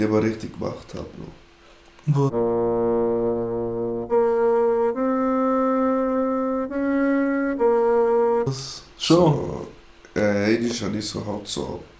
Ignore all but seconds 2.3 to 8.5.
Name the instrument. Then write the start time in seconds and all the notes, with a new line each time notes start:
bassoon
2.30 A#2
4.08 A#3
4.93 C4
6.68 C#4
7.58 A#3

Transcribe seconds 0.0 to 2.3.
nicht mal richtig gemacht habe. Bro.